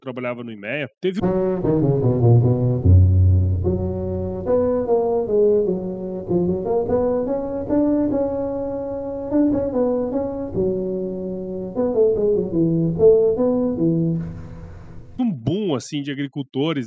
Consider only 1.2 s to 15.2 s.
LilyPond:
\new Staff \with { instrumentName = "tuba" } { \time 4/4 \tempo 4 = 148 fis4 dis8 cis8 b,8 ais,8 b,4 | fis,2 fis2 | b4 ais4 gis4 fis4~ | fis8 f8 fis8 ais8 b4 cis'4 |
d'4 cis'2. | d'8 cis'8 b4 cis'4 fis4~ | fis2 b8 a8 gis8 fis8 | e4 a4 b4 e4 | }